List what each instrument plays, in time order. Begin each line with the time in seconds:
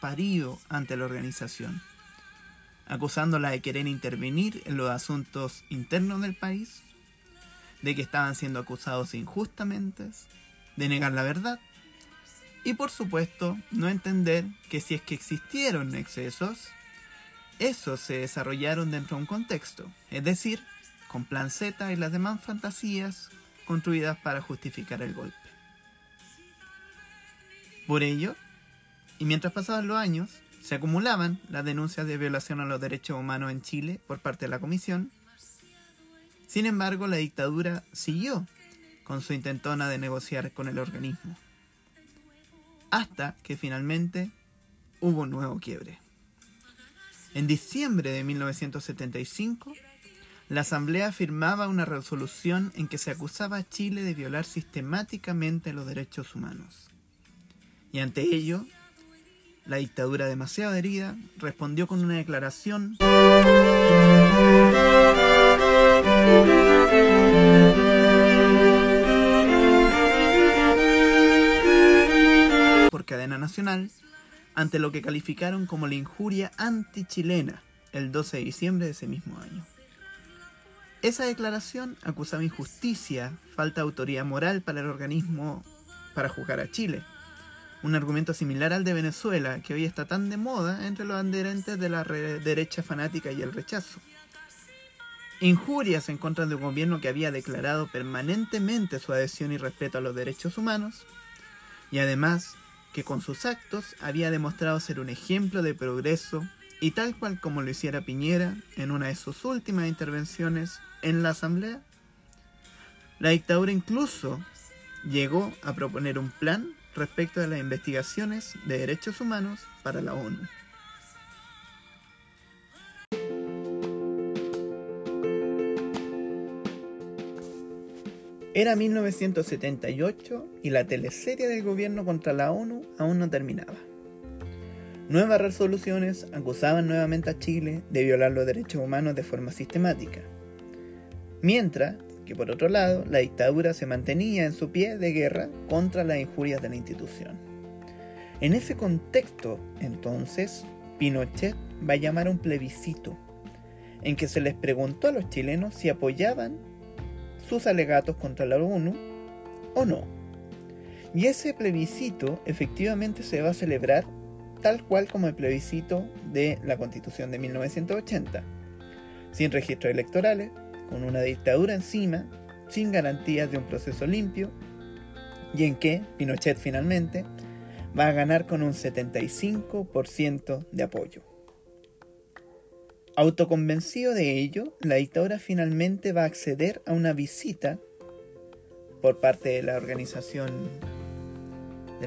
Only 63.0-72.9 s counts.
63.00 cello G3, viola G4, violin B4 D5
63.43 viola A4, violin C5
63.63 violin D5
63.88 cello F3
64.29 cello G3, viola G4, violin B4
64.71 cello C4, violin C5 E5
65.14 cello B3, violin D5 F5
65.58 cello C4, violin C5 E5
66.03 cello G3, violin B4 D5
66.24 viola F4, violin A4
66.44 cello C4, viola E4, violin G4 E5
66.66 cello B3, viola D4
66.88 cello A3, viola C4, violin A4
67.07 cello G3
67.32 cello F3, violin D5
67.73 cello G3, viola B3, violin G4
69.03 viola C4, cello C4, violin D#5
69.45 cello A3, violin F4 F5
69.90 cello A#3, viola D4, violin A#4
70.10 cello C4, viola D#4
70.32 cello D4, viola F4
70.54 cello A#3, viola D4
70.75 cello D#4, viola D#4, violin G5
71.62 cello D4, viola F4, violin G#5
72.06 cello D#4, viola D#4, violin G5
72.49 cello A#3, viola D4, violin F5
72.72 violin G#4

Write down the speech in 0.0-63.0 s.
parido ante la organización, acusándola de querer intervenir en los asuntos internos del país, de que estaban siendo acusados injustamente, de negar la verdad y por supuesto no entender que si es que existieron excesos, esos se desarrollaron dentro de un contexto, es decir, con plan Z y las demás fantasías construidas para justificar el golpe. Por ello, y mientras pasaban los años, se acumulaban las denuncias de violación a los derechos humanos en Chile por parte de la Comisión. Sin embargo, la dictadura siguió con su intentona de negociar con el organismo. Hasta que finalmente hubo un nuevo quiebre. En diciembre de 1975, la Asamblea firmaba una resolución en que se acusaba a Chile de violar sistemáticamente los derechos humanos. Y ante ello, la dictadura demasiado herida respondió con una declaración